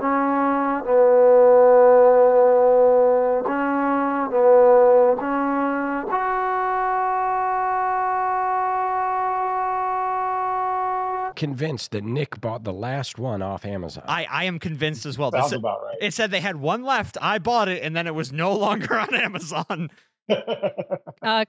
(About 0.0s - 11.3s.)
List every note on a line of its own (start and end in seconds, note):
0.00 0.83 C#4
0.83 3.44 B3
3.47 4.30 C#4
4.30 5.17 B3
5.20 6.07 C#4
6.11 11.32 F#4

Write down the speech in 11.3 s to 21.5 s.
convinced that Nick bought the last one off Amazon. I, I am convinced as well. Sounds This- about right. it said they had one left. I bought it, and then it was no longer on Amazon. Uh